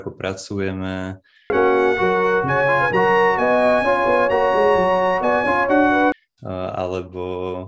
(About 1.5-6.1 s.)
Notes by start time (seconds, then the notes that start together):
1.50 A#3 C#4 F#4 F#5
1.97 F#3 F#4 A#4
2.42 C#3 C#5 G#5
2.67 F4
2.81 B4
2.91 F#3 F#4 A#4 A#5
3.36 B3 D#5 G#5
3.81 C#4 F4 C#5
4.06 B3
4.29 A#3 F#4 A#5
4.53 G#3
4.75 F#3
5.20 B3 D5 G#5
5.42 C#4 F4 C#5
5.68 D4 F#4 F#5
5.91 B4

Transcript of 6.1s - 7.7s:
e, alebo